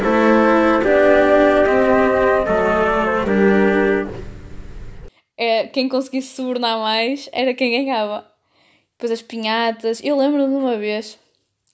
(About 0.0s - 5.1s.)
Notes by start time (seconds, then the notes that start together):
0.00 A3 E4 A4 C5
0.84 B3 D4 G4 D5
1.65 C4 D#5
2.45 F#3 A3 A4
2.85 D5
3.05 C5
3.24 G3 D4 G4 A#4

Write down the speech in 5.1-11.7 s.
é, quem conseguisse subornar mais, era quem ganhava. Depois as pinhatas. Eu lembro-me de uma vez,